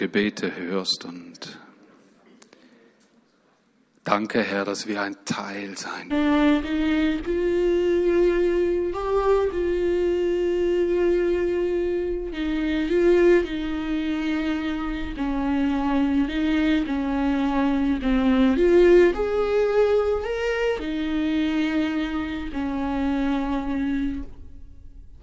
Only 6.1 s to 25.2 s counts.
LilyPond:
\new Staff \with { instrumentName = "viola" } { \time 4/4 \tempo 4 = 106 d'4 dis'4 f'2~ | f'4 g'4 f'2~ | f'2. dis'4 | f'4 dis'2. |
cis'2 dis'4 cis'4~ | cis'4 c'4 f'4 gis'4~ | gis'4 ais'4 dis'2~ | dis'4 cis'2. | }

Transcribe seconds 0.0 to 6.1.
Gebete hörst und danke, Herr, dass wir ein Teil sein